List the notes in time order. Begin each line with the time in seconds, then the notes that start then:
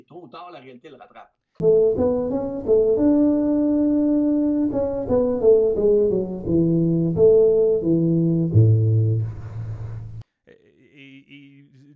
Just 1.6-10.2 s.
1.60 A3
1.96 B3
2.30 C#4
2.66 A3
2.96 D4
4.72 C#4
5.08 B3
5.41 A3
5.75 G#3
6.09 F#3
6.46 E3
7.15 A3
7.82 E3
8.53 A2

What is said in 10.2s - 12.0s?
Et,